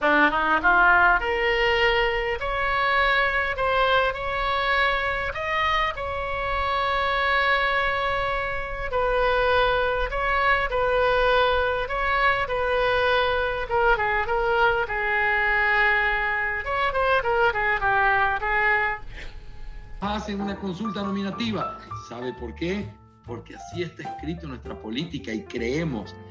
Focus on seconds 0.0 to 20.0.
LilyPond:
\new Staff \with { instrumentName = "oboe" } { \time 4/4 \tempo 4 = 101 d'8 dis'8 f'4 ais'2 | cis''2 c''4 cis''4~ | cis''4 dis''4 cis''2~ | cis''2. b'4~ |
b'4 cis''4 b'2 | cis''4 b'2 ais'8 gis'8 | ais'4 gis'2. | cis''8 c''8 ais'8 gis'8 g'4 gis'4 | }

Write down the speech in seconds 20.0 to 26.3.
hacen una consulta nominativa. ¿Sabe por qué? Porque así está escrito nuestra política y creemos